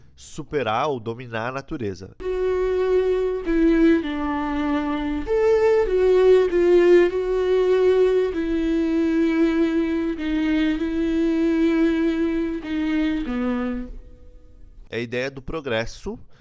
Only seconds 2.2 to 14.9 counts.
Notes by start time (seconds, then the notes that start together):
2.20 F#4
3.46 E4
4.02 D4
5.26 A4
5.86 F#4
6.50 F4
7.10 F#4
8.33 E4
10.17 D#4
10.78 E4
12.63 D#4
13.26 B3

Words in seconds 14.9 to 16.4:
É a ideia do progresso